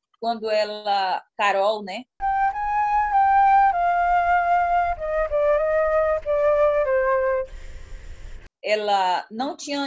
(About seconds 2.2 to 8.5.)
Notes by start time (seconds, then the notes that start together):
2.20 G5
2.52 G#5
3.13 G5
3.72 F5
4.97 D#5
5.29 D5
5.57 D#5
6.25 D5
6.85 C5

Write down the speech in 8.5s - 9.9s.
ela não tinha